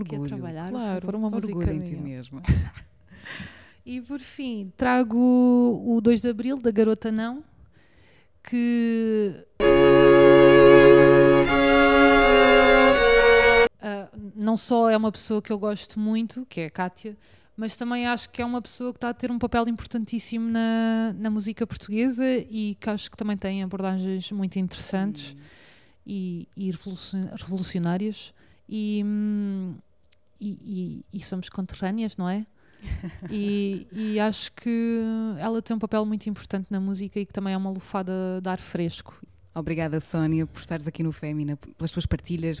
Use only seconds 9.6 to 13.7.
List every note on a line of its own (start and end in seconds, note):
9.60 11.47 C#3
9.60 11.47 F4
9.60 11.45 G#4
9.60 11.45 C#5
11.45 12.22 C#4
11.45 12.95 G#4
11.45 13.67 C#5
11.45 12.93 F5
12.22 12.96 C4
12.93 13.67 A#3
12.93 13.67 A#4
12.93 13.67 F#5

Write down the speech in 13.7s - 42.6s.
ah, não só é uma pessoa que eu gosto muito, que é a Kátia, mas também acho que é uma pessoa que está a ter um papel importantíssimo na, na música portuguesa e que acho que também tem abordagens muito interessantes e, e revolucion- revolucionárias. Hum, e, e- e somos conterrâneas, não é? e, e acho que ela tem um papel muito importante na música e que também é uma lufada de ar fresco. Obrigada, Sónia, por estares aqui no Fémina, pelas tuas partilhas,